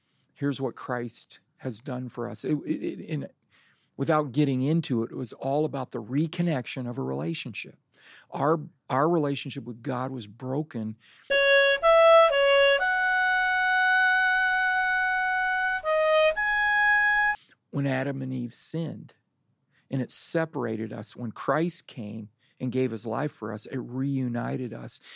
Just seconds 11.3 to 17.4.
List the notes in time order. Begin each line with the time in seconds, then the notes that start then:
11.30 C#5
11.82 E5
12.30 C#5
12.79 F#5
15.82 D#5
16.35 G#5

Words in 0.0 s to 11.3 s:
here's what Christ has done for us. It, it, in, without getting into it, it was all about the reconnection of a relationship. Our, our relationship with God was broken